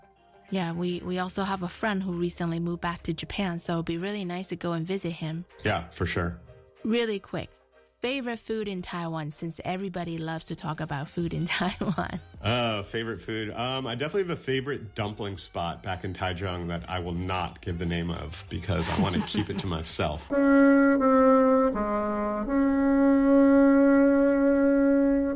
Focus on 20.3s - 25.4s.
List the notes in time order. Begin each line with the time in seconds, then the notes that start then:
20.30 C#4
20.98 C4
21.73 G#3
22.46 C#4